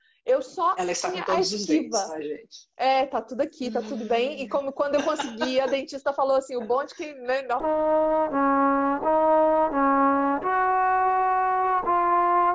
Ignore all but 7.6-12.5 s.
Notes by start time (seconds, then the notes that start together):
7.60 D#4
8.30 C#4
9.03 D#4
9.70 C#4
10.42 F#4
11.85 F4